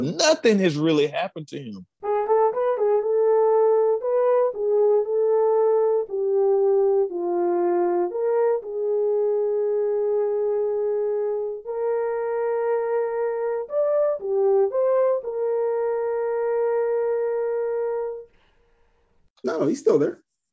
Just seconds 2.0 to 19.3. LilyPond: \new Staff \with { instrumentName = "horn" } { \time 4/4 \tempo 4 = 118 gis'8 a'8 b'8 gis'8 a'2 | b'4 gis'4 a'2 | g'2 f'2 | ais'4 gis'2.~ |
gis'2. ais'4~ | ais'2. d''4 | g'4 c''4 ais'2~ | ais'1 | }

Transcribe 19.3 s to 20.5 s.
No, he's still there.